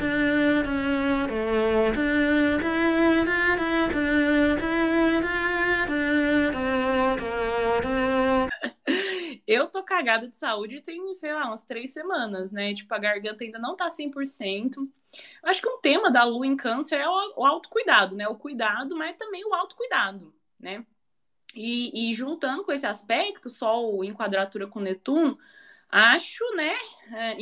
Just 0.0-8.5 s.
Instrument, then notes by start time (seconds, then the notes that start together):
cello
0.00 D4
0.65 C#4
1.28 A3
1.94 D4
2.62 E4
3.26 F4
3.57 E4
3.92 D4
4.59 E4
5.22 F4
5.87 D4
6.52 C4
7.18 A#3
7.83 C4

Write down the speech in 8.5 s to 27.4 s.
eu tô cagada de saúde tem, sei lá, umas três semanas, né? Tipo, a garganta ainda não tá 100%. Acho que um tema da lua em câncer é o, autocuidado, né? O cuidado, mas também o autocuidado, né? E, e juntando com esse aspecto, Sol em quadratura com Netuno, acho, né? É,